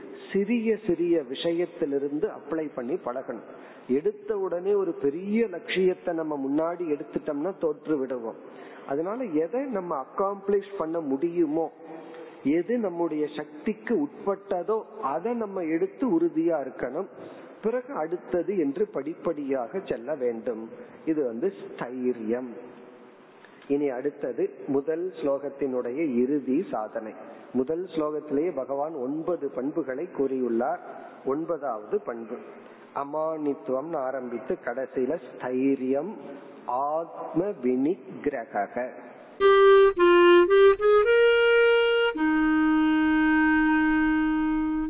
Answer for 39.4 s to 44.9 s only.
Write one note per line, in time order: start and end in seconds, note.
39.40 39.92 G4
39.96 40.47 F4
40.47 40.74 G4
40.79 41.04 G#4
41.04 42.14 A#4
42.14 44.89 D#4